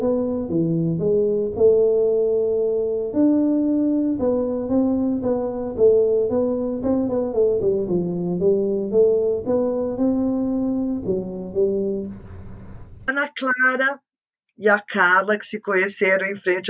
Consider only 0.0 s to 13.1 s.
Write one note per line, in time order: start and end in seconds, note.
0.00 0.49 B3
0.49 0.99 E3
0.99 1.51 G#3
1.56 3.13 A3
3.13 4.18 D4
4.19 4.69 B3
4.69 5.22 C4
5.22 5.75 B3
5.77 6.29 A3
6.29 6.82 B3
6.83 7.09 C4
7.09 7.33 B3
7.33 7.60 A3
7.61 7.87 G3
7.88 8.39 F3
8.39 8.91 G3
8.91 9.44 A3
9.46 9.97 B3
9.97 11.02 C4
11.05 11.54 F#3
11.54 12.06 G3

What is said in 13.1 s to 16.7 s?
Ana Clara e a Carla, que se conheceram em frente